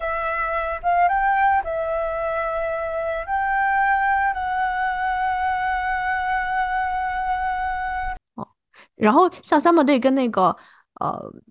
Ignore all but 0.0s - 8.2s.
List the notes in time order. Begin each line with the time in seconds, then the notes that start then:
0.00 E5
0.83 F5
1.08 G5
1.64 E5
3.26 G5
4.33 F#5